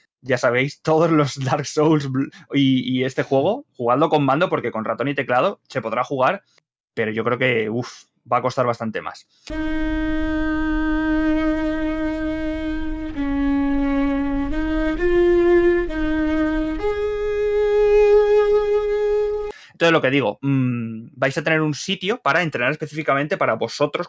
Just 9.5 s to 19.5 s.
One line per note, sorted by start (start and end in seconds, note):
9.50 13.14 D#4
13.14 14.51 C#4
14.51 14.96 D#4
14.98 15.88 F4
15.88 16.79 D#4
16.79 19.51 G#4